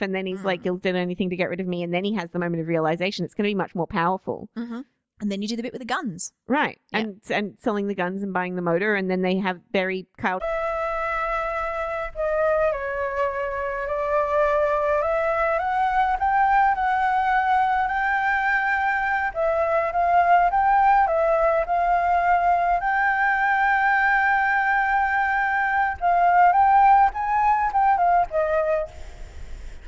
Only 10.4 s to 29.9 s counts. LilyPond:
\new Staff \with { instrumentName = "flute" } { \time 4/4 \tempo 4 = 104 e''2. dis''4 | cis''2 d''2 | e''4 fis''4 g''4 fis''4~ | fis''4 g''2~ g''8 e''8~ |
e''8 f''4 g''4 e''4 f''8~ | f''4. g''2~ g''8~ | g''2. f''4 | g''4 gis''4 g''8 f''8 dis''4 | }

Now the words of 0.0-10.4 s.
And then he's Mm. like, he'll do anything to get rid of me, and then he has the moment of realization. It's going to be much more powerful. Mhm. and then you do the bit with the guns. Right. Yeah. And and selling the guns and buying the motor and then they have bury Kyle